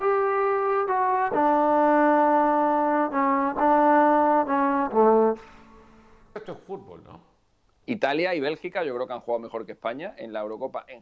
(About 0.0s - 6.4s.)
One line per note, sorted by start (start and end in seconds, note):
0.00 0.87 G4
0.87 1.32 F#4
1.33 3.11 D4
3.11 3.55 C#4
3.59 4.46 D4
4.46 4.91 C#4
4.91 5.36 A3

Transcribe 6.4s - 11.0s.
esto es fútbol, ¿no? Italia y Bélgica yo creo que han jugado mejor que España en la Eurocopa en